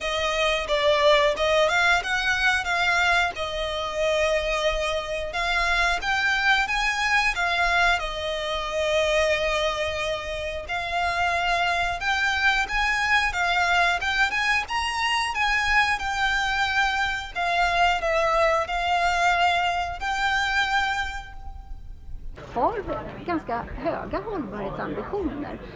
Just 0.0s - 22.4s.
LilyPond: \new Staff \with { instrumentName = "violin" } { \time 4/4 \tempo 4 = 90 dis''4 d''4 dis''8 f''8 fis''4 | f''4 dis''2. | f''4 g''4 gis''4 f''4 | dis''1 |
f''2 g''4 gis''4 | f''4 g''8 gis''8 ais''4 gis''4 | g''2 f''4 e''4 | f''2 g''2 | }